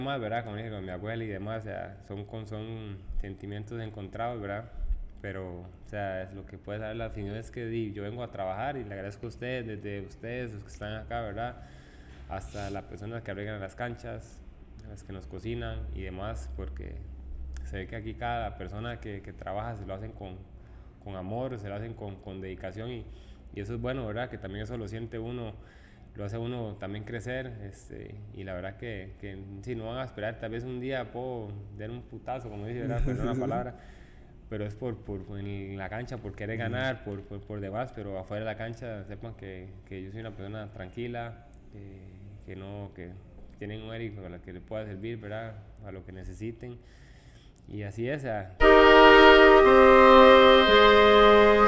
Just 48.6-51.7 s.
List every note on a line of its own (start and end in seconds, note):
48.60 49.63 D#4
48.60 50.66 G4
48.60 49.61 A#4
48.60 51.67 D#5
49.63 50.67 C4
49.63 51.67 C5
50.66 51.67 G#3
50.66 51.67 G#4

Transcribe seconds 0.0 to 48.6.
más, ¿verdad? Como dije, con mi abuela y demás, o sea, son, con, son sentimientos encontrados, ¿verdad? Pero, o sea, es lo que puede dar la opinión es que di, yo vengo a trabajar y le agradezco a ustedes, desde ustedes, los que están acá, ¿verdad? Hasta las personas que arreglan las canchas, las que nos cocinan y demás, porque se ve que aquí cada persona que, que trabaja se lo hacen con, con amor, se lo hacen con, con dedicación y, y eso es bueno, ¿verdad? Que también eso lo siente uno, lo hace uno también crecer este, y la verdad que, que si no van a esperar, tal vez un día puedo dar un putazo, como dice, ¿verdad? Perdón la palabra, pero es por, por, por en la cancha, por querer ganar, por, por, por demás, pero afuera de la cancha sepan que, que yo soy una persona tranquila, eh, que no, que tienen un Eric a la que le pueda servir, ¿verdad? A lo que necesiten. Y así es, a